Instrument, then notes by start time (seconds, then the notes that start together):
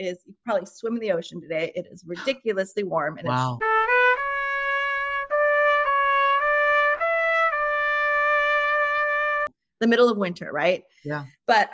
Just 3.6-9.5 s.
trumpet
3.60 A4
3.87 B4
4.16 C#5
5.30 D5
5.85 C#5
6.39 D5
6.99 E5
7.51 D5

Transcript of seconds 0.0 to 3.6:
is you probably swim in the ocean today. It is ridiculously warm and wow.